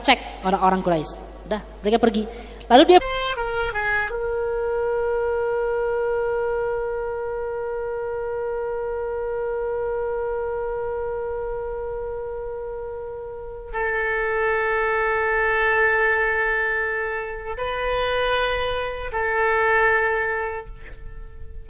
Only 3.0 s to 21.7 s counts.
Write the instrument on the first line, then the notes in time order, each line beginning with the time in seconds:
oboe
3.00 C5
3.36 A#4
3.73 G#4
4.10 A#4
13.72 A4
17.57 B4
19.12 A4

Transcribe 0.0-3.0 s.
cek orang-orang Quraisy. Udah, mereka pergi. Lalu dia